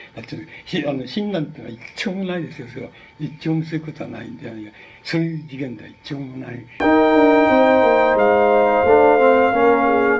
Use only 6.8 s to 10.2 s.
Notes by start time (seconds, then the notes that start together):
6.80 D#4 A#4 G5
7.14 D4
7.48 C4 C5
7.82 A#3
8.15 G#3 F5
8.84 A3 D4
9.18 C4
9.52 A#3 C#4 A#4
9.86 G#4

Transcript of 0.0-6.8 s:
だって、あの、親鸞ってのは一丁もないですよ、それは。一丁もそういうことはないんで、そういう次元では一丁もない、